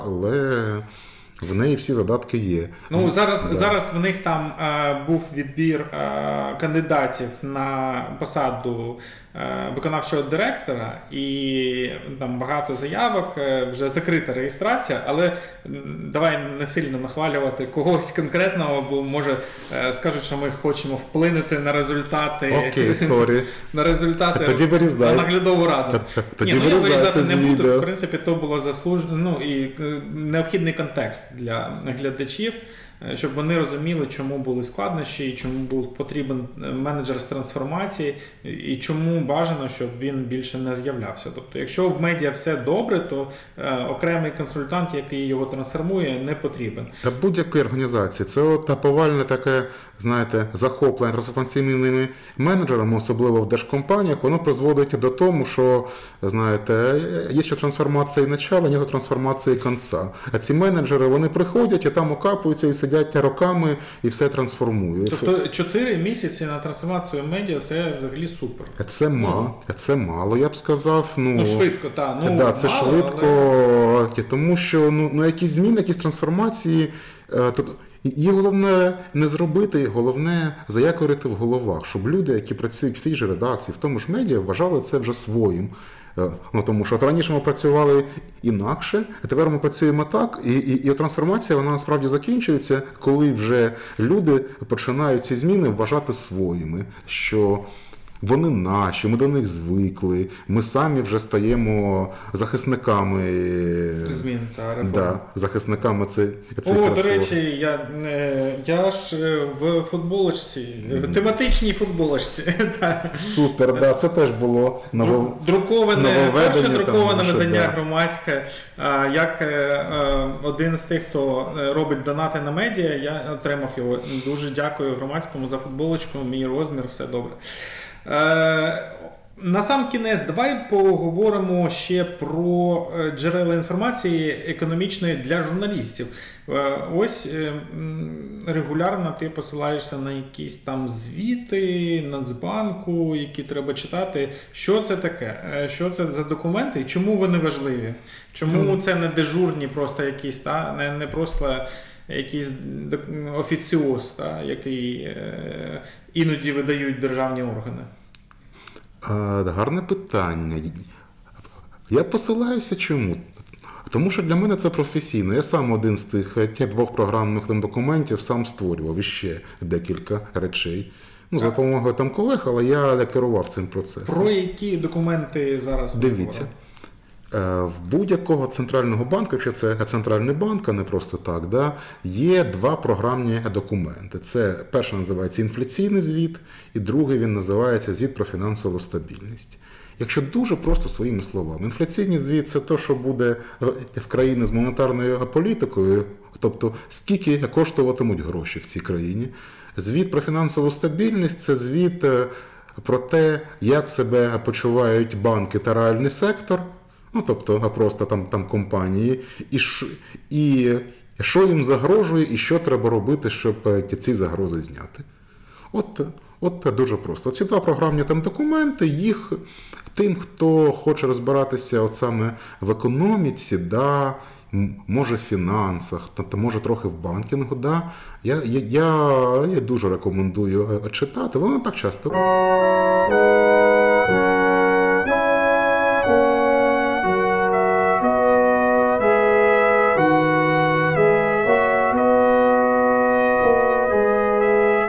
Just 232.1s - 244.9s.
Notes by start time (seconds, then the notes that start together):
232.10 F#3 F#4 C#5 A#5
232.60 E4
233.06 G#3 D#4 B4 F#5
234.06 F#3 C#4 A#4
235.05 C#4 E4 C#5 G#5
236.03 A#3 C#4 F#5
237.02 F#3 F#4 A#4
237.52 E5
238.00 B3 B4 D#5
238.99 G#3 G#4 E5
239.95 D#3 F#4 F#5
240.94 G#3 G#4 E5
241.43 A#3 F#4 C#5
241.91 B3 B4 D#5
243.42 A#3
243.90 G#3 G#4
244.40 E5